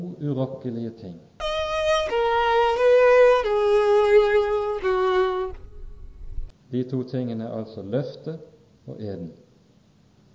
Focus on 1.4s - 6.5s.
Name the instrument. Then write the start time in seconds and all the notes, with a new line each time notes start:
violin
1.40 D#5
2.09 A#4
2.77 B4
3.43 G#4
4.82 F#4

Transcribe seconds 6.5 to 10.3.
De to tingene er altså løftet og eden